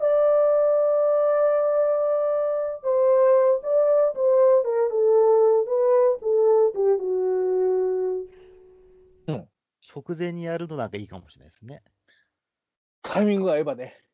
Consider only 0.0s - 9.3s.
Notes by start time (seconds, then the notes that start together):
0.00 D5
2.83 C5
3.63 D5
4.14 C5
4.64 A#4
4.90 A4
5.66 B4
6.22 A4
6.74 G4
6.98 F#4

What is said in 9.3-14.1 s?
うん。直前にやるのなんかいいかもしれないですね。タイミングが合えばね。